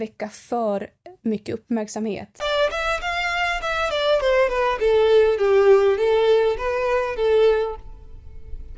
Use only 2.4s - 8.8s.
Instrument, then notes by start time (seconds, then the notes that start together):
violin
2.40 D5
2.70 E5
3.01 F5
3.61 E5
3.90 D5
4.20 C5
4.49 B4
4.80 A4
5.38 G4
5.97 A4
6.57 B4
7.16 A4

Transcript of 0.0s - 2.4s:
väcka för mycket uppmärksamhet